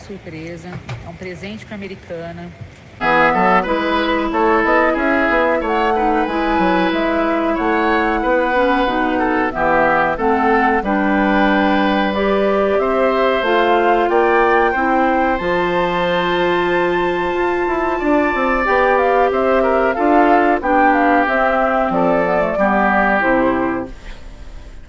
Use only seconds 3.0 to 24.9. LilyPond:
<<
  \new Staff \with { instrumentName = "flute" } { \time 4/4 \tempo 4 = 92 e''4 b'4 cis''8 dis''8 e''4 | fis''4 gis''4 e''4 fis''4~ | fis''2 e''4 fis''4 | g''2 d''4 e''4 |
f''4 g''2 a''4~ | a''1 | g''8 f''8 e''4 f''4 g''8 f''8 | e''4 d''2 c''4 | }
  \new Staff \with { instrumentName = "oboe" } { \time 4/4 gis'8 a'8 b'4 a'4 gis'4 | cis''8 b'2~ b'8 cis''4 | b'4. a'8 g'4 a'4 | b'2. c''4~ |
c''4 d''4 c''2~ | c''2. d''4~ | d''4 c''8 ais'8 a'4 g'4~ | g'4 a'4 g'2 | }
  \new Staff \with { instrumentName = "clarinet" } { \time 4/4 b4 e'2.~ | e'8 dis'8 e'2.~ | e'8 cis'8 dis'4 b4 c'4 | d'2 g'2 |
f'2 e'4 f'4~ | f'1 | g'2 f'4 d'4 | c'4. b16 a16 b4 e'4 | }
  \new Staff \with { instrumentName = "bassoon" } { \time 4/4 e8 fis8 gis4 a8 b8 cis'8 b8 | a4 gis8 fis8 gis4 a4 | b4 b,4 e4 a4 | g2. c'4 |
a4 ais4 c'4 f4~ | f2 f'8 e'8 d'8 c'8 | b4 c'4 d'4 b4 | c'4 f4 g4 c4 | }
>>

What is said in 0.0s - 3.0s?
surpresa, é um presente para a americana,